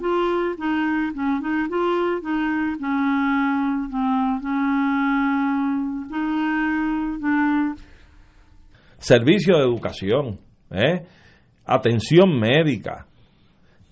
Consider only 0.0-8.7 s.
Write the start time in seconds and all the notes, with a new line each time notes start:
0.00 F4
0.57 D#4
1.13 C#4
1.40 D#4
1.69 F4
2.21 D#4
2.79 C#4
3.89 C4
4.40 C#4
6.09 D#4
7.19 D4